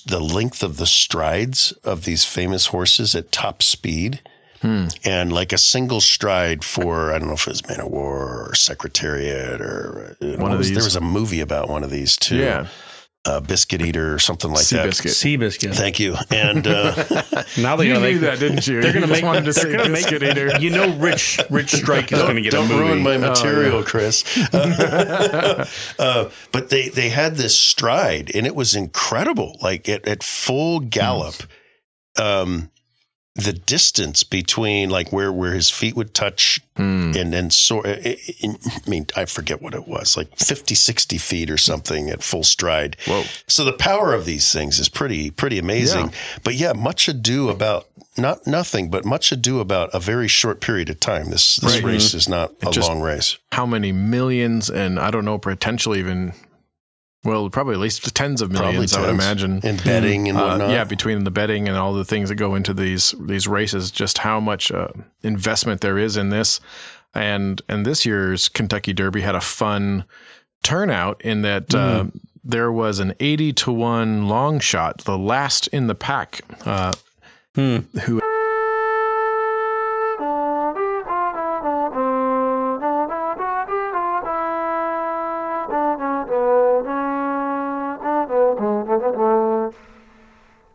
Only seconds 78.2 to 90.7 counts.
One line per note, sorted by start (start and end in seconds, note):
78.20 80.19 A4
80.19 80.75 D4
80.75 81.03 G4
81.08 81.34 F4
81.34 81.62 E4
81.62 81.91 D4
81.93 82.79 C4
82.80 83.08 D4
83.08 83.37 E4
83.37 83.66 F#4
83.68 83.93 G4
83.93 84.22 F4
84.24 85.68 E4
85.70 85.98 D4
85.98 86.26 C#4
86.27 86.84 B3
86.84 87.99 C#4
88.02 88.28 D4
88.28 88.56 B3
88.58 88.85 G#3
88.85 88.99 A3
88.99 89.13 B3
89.14 89.72 A3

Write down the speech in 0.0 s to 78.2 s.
the length of the strides of these famous horses at top speed Hmm. and like a single stride for I don't know if it was Man o' War or Secretariat or uh, One of these. There was a movie about one of these too. Yeah. Uh, Biscuit Eater or something like that. Seabiscuit. Seabiscuit. Thank you. And uh, Now they're You gonna knew make that, didn't you? They're gonna You make. wanted to they're say gonna make. biscuit eater. You know, Rich Rich Strike is going to get don't a movie. ruin my Oh, material, Chris. uh, but they they had this stride, and it was incredible. Like at, at full gallop, um, the distance between like where where his feet would touch Hmm. and then so eh, eh, eh, I mean I forget what it was like 50 60 feet or something at full stride Whoa. so the power of these things is pretty pretty amazing but yeah much ado about not nothing but much ado about a very short period of time this this Right. race mm-hmm. is not a just- long race How many millions and I don't know, potentially even, well, probably at least tens of millions, I would imagine. and betting and Uh, whatnot. yeah, between the betting and all the things that go into these these races, just how much uh, investment there is in this, and and this year's Kentucky Derby had a fun turnout in that uh, there was an eighty to one long shot, the last in the pack, uh, who